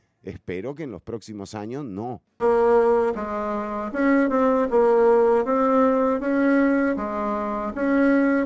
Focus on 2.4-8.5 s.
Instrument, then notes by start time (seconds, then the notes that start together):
bassoon
2.40 A#3
3.15 G#3
3.92 C#4
4.29 C4
4.70 A#3
5.44 C4
6.20 C#4
6.96 G#3
7.74 C#4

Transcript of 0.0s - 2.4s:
espero que en los próximos años no.